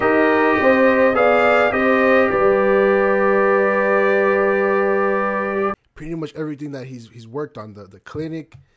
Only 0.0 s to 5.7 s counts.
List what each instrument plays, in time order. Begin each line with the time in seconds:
0.00 tuba D#4, trombone G4, horn A#4, trumpet D#5
0.59 tuba C4, horn C5
1.13 tuba B3, trombone G#4, horn D5, trumpet F5
1.70 tuba C4, trombone G4, horn C5, trumpet D#5
2.30 tuba G3, horn B4, trumpet D5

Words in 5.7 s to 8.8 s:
pretty much everything that he's he's worked on the the clinic,